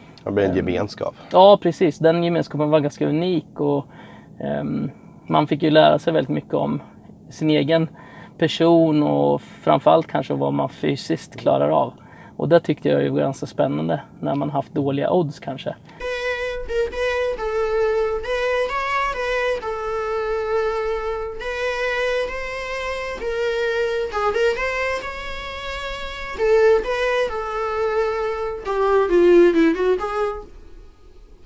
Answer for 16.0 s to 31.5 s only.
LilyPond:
\new Staff \with { instrumentName = "viola" } { \time 4/4 \tempo 4 = 133 b'4. ais'8 b'4 a'4~ | a'4 b'4 cis''4 b'4 | a'1 | b'2 c''2 |
ais'2 gis'8 ais'8 c''4 | cis''2. a'4 | b'4 a'2. | g'4 f'4 e'8 fis'8 gis'4 | }